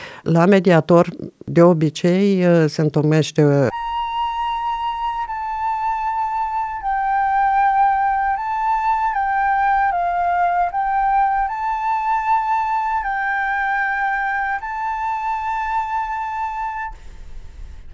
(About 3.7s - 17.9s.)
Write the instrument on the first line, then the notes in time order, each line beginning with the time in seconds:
flute
3.70 A#5
5.27 A5
6.81 G5
8.36 A5
9.13 G5
9.92 F5
10.71 G5
11.48 A5
13.03 G5
14.60 A5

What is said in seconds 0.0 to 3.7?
La mediator, de obicei, uh, se întocmește,